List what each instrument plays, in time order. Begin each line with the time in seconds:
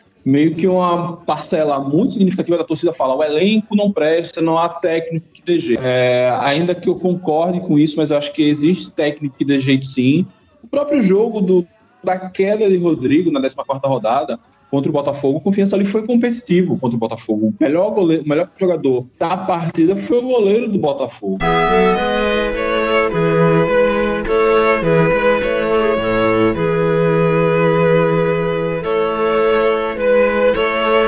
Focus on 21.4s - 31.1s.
21.40 cello E3, clarinet B3 G#4, violin E5
21.67 cello F#3, clarinet A4
21.93 cello G#3, clarinet B4, violin D#5
22.25 clarinet E4
22.53 cello A3, violin C#5
22.83 clarinet A4
23.09 cello E3, clarinet G#4, violin B4
23.67 cello G#3, clarinet B4
24.26 cello A3, clarinet A4, violin C#5
24.82 cello E3, clarinet G#4, violin B4
25.10 cello G#3, clarinet B4
25.42 cello A3, violin C#5
25.68 clarinet A4
25.81 clarinet G#4
25.97 cello A2, clarinet A4
26.54 cello E3, clarinet G#4, violin B4
28.80 cello A3, clarinet A4, violin C#5
29.95 cello G#3, clarinet B4, violin B4
30.53 cello A3, clarinet A4, violin C#5